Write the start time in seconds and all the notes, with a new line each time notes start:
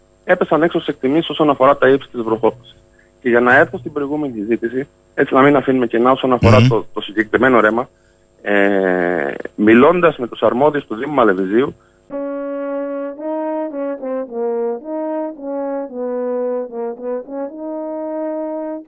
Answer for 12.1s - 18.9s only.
12.10 C#4
13.17 D#4
13.71 C#4
14.00 C4
14.28 A#3
14.80 D#4
15.36 C#4
15.88 B3
16.69 A#3
16.96 B3
17.25 C#4
17.48 D#4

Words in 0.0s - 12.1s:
έπεσαν έξω σε εκτιμήσεις όσον αφορά τα ύψη της βροχόπτωσης. Και για να έρθω στην προηγούμενη συζήτηση, έτσι να μην αφήνουμε κενά όσον αφορά Μμμ. το, το συγκεκριμένο ρέμα, ε, μιλώντας με τους αρμόδιους του Δήμου Μαλεβιζίου, ε,